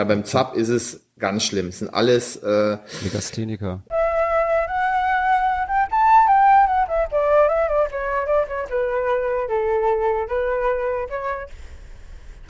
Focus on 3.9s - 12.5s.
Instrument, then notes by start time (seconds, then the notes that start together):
flute
3.90 E5
4.66 F#5
5.67 G5
5.91 A5
6.27 G5
6.66 F#5
6.87 E5
7.11 D5
7.48 E5
7.68 D5
7.90 C#5
8.26 D5
8.47 C#5
8.69 B4
9.48 A4
10.27 B4
11.09 C#5